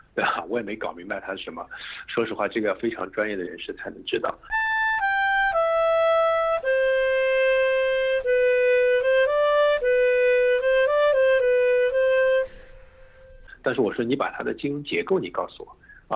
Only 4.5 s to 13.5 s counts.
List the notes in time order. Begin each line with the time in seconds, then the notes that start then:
4.50 A5
5.00 G5
5.53 E5
6.62 C5
8.24 B4
9.02 C5
9.26 D5
9.81 B4
10.60 C5
10.86 D5
11.13 C5
11.40 B4
11.91 C5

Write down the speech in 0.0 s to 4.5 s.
对吧？我也没搞明白它是什么。说实话，这个要非常专业的人士才能知道。